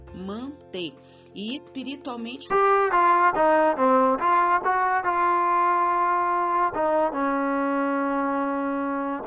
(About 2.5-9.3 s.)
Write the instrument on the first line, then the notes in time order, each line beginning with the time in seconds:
trombone
2.50 G4
2.91 F4
3.35 D#4
3.76 C4
4.19 F4
4.64 F#4
5.04 F4
6.74 D#4
7.12 C#4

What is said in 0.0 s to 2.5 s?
manter. E espiritualmente